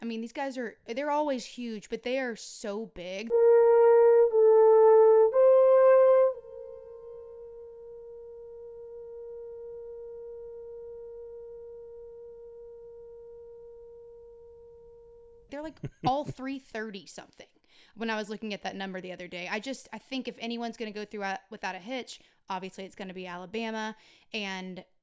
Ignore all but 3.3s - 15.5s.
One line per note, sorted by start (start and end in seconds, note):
3.30 4.30 A#4
4.30 5.32 A4
5.32 6.34 C5
6.34 15.49 A#4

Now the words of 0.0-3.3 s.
I mean, these guys are they're always huge, but they are so big.